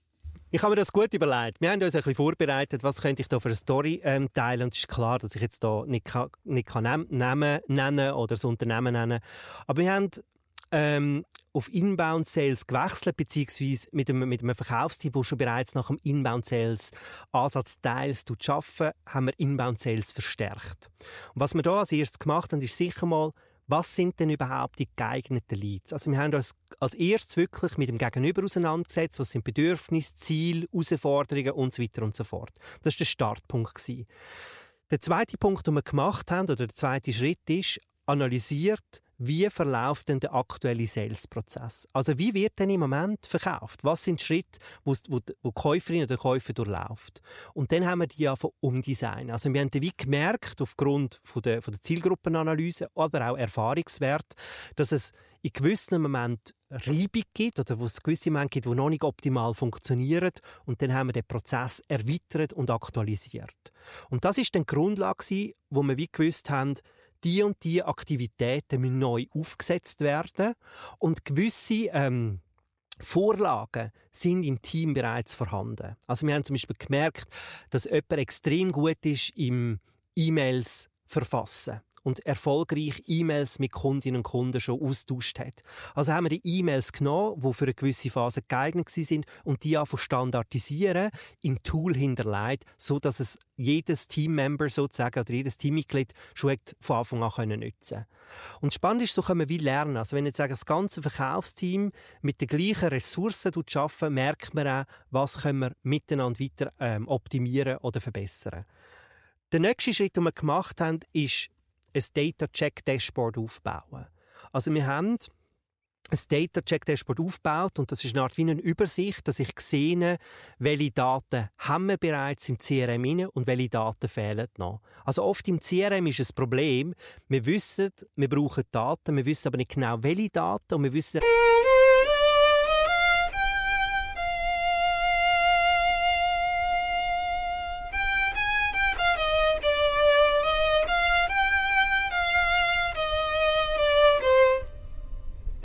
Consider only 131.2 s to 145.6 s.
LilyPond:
\new Staff \with { instrumentName = "violin" } { \time 4/4 \tempo 4 = 143 ais'4 c''4 d''4. dis''8 | f''4 g''2 f''4~ | f''1~ | f''1 |
g''4 gis''4 g''8 f''8 dis''4 | d''2 dis''4 f''4 | g''2 f''2 | dis''2 d''4 c''4 | }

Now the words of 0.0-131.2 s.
Ich habe mir das gut überlegt. Wir haben uns ein bisschen vorbereitet, was könnte ich da für eine Story ähm, teilen. Und es ist klar, dass ich jetzt da nicht, kann, nicht kann Namen nennen oder das Unternehmen nennen. Aber wir haben ähm, auf Inbound Sales gewechselt, beziehungsweise mit einem, mit einem Verkaufsteam, das schon bereits nach dem Inbound Sales Ansatz teils arbeiten, haben wir Inbound Sales verstärkt. Und was wir da als erstes gemacht haben, ist sicher mal, was sind denn überhaupt die geeigneten Leads? Also wir haben uns als erstes wirklich mit dem Gegenüber auseinandergesetzt, was sind Bedürfnisse, Ziele, Herausforderungen und so weiter und so fort. Das war der Startpunkt. Gewesen. Der zweite Punkt, den wir gemacht haben, oder der zweite Schritt ist, analysiert, wie verläuft denn der aktuelle Sales-Prozess? Also wie wird denn im Moment verkauft? Was sind die Schritte, wo, wo, wo die Käuferin oder der Käufer durchläuft? Und dann haben wir die ja von umdesignen. Also wir haben wie gemerkt, aufgrund von der, von der Zielgruppenanalyse, aber auch Erfahrungswert, dass es in gewissen Momenten Reibung gibt oder wo es gewisse Momente gibt, die noch nicht optimal funktionieren und dann haben wir den Prozess erweitert und aktualisiert. Und das ist dann die Grundlage, wo wir wie gewusst haben, die und die Aktivitäten müssen neu aufgesetzt werden und gewisse ähm, Vorlagen sind im Team bereits vorhanden. Also wir haben zum Beispiel gemerkt, dass jemand extrem gut ist im E-Mails verfassen und erfolgreich E-Mails mit Kundinnen und Kunden schon austauscht hat. Also haben wir die E-Mails genommen, die für eine gewisse Phase geeignet sind und die einfach standardisieren, im Tool hinterlegt, so dass es jedes Teammember sozusagen oder jedes Teammitglied schon von Anfang an können nutzen Und spannend ist, so können wir wie lernen. Also wenn jetzt sagen, das ganze Verkaufsteam mit den gleichen Ressourcen arbeiten, merkt man auch, was können wir miteinander weiter ähm, optimieren oder verbessern. Der nächste Schritt, den wir gemacht haben, ist ein Data-Check-Dashboard aufbauen. Also wir haben ein Data-Check-Dashboard aufgebaut und das ist eine Art wie eine Übersicht, dass ich sehe, welche Daten haben wir bereits im CRM inne und welche Daten fehlen noch. Also oft im CRM ist es Problem, wir wissen, wir brauchen Daten, wir wissen aber nicht genau, welche Daten und wir wissen